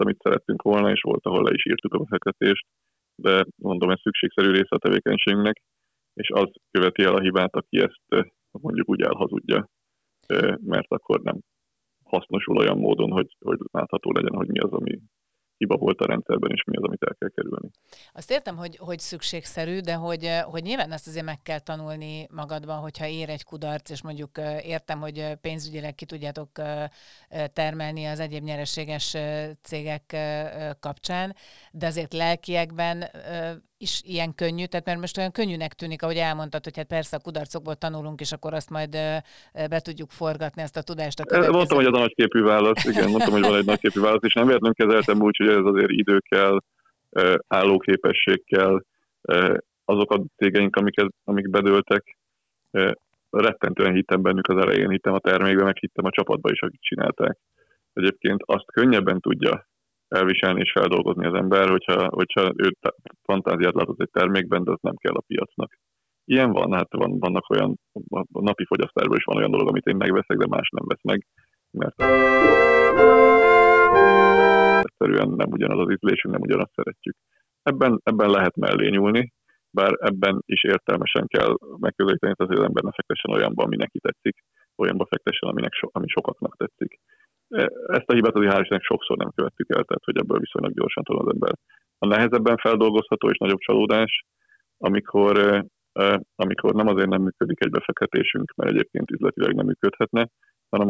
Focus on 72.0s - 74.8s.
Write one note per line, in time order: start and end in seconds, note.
72.00 72.45 C4
72.00 72.95 G4
72.00 73.89 C5
72.00 72.93 E5
72.46 72.94 A#3
72.96 73.91 A3
72.96 73.41 C4
72.96 73.91 F5
73.41 74.37 F4
73.89 74.83 G3
73.89 74.83 A#4
73.89 74.83 G5
74.38 74.83 E4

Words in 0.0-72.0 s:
amit szerettünk volna, és volt, ahol le is írtuk a befektetést, de mondom, ez szükségszerű része a tevékenységünknek, és az követi el a hibát, aki ezt mondjuk úgy elhazudja, mert akkor nem hasznosul olyan módon, hogy, hogy látható legyen, hogy mi az, ami hiba volt a rendszerben, és mi az, amit el kell kerülni. Azt értem, hogy, hogy szükségszerű, de hogy, hogy nyilván ezt azért meg kell tanulni magadban, hogyha ér egy kudarc, és mondjuk értem, hogy pénzügyileg ki tudjátok termelni az egyéb nyereséges cégek kapcsán, de azért lelkiekben is ilyen könnyű, tehát mert most olyan könnyűnek tűnik, ahogy elmondtad, hogy hát persze a kudarcokból tanulunk, és akkor azt majd be tudjuk forgatni ezt a tudást. A következő... Mondtam, hogy az a nagyképű válasz, igen, mondtam, hogy van egy nagyképű válasz, és nem véletlenül kezeltem úgy, hogy ez azért idő kell, állóképesség kell, azok a cégeink, amik, amik bedőltek, rettentően hittem bennük az elején, hittem a termékbe, meg hittem a csapatba is, akik csinálták. Egyébként azt könnyebben tudja elviselni és feldolgozni az ember, hogyha, hogyha ő fantáziát látott egy termékben, de az nem kell a piacnak. Ilyen van, hát van, vannak olyan, a napi fogyasztásban is van olyan dolog, amit én megveszek, de más nem vesz meg, mert